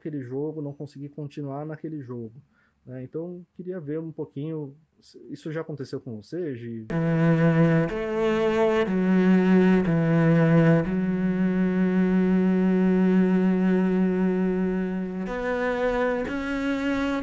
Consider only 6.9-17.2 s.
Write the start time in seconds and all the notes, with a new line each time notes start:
6.90 E3
7.89 A3
8.86 F#3
9.86 E3
10.85 F#3
15.26 B3
16.28 C#4